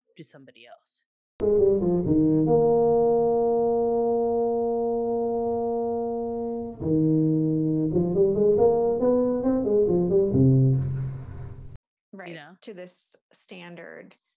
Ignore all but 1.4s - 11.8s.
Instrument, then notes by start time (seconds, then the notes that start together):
tuba
1.40 G#3
1.58 G3
1.81 F3
2.05 D#3
2.46 A#3
6.81 D#3
7.93 F3
8.14 G3
8.34 G#3
8.57 A#3
8.99 B3
9.43 C4
9.64 G#3
9.88 F3
10.09 G3
10.32 C3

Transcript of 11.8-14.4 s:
Right. You know? To this standard